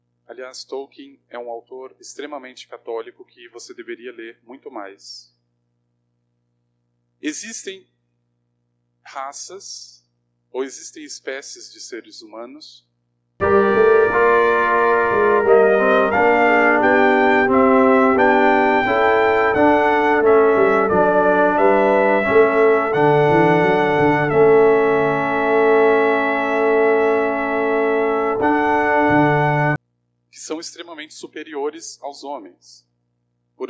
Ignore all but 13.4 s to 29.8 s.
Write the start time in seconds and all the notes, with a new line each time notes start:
13.40 G3 G4 A#4 D5
13.75 A3
14.08 A#3 F4
15.11 G#3
15.44 G3 A#3 D#5
15.77 C4
16.11 A#3 D4 F5
16.46 G#4
16.80 B3 G4 G5
17.46 C4 E5
18.15 B3 D4 G5
18.85 C#4 E4 A4
19.54 D4 F#5
20.20 A3 C#4 E5
20.56 G3
20.89 F#3 D4 D5
21.57 G3 B4 E5
22.23 A3 C#4
22.29 A4
22.93 D3 D4 F#5
23.30 E3
23.61 F#3
23.98 D3
24.29 A3 C#4 E5
28.40 D4 F#5
29.09 D3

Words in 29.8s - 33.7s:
que são extremamente superiores aos homens. Por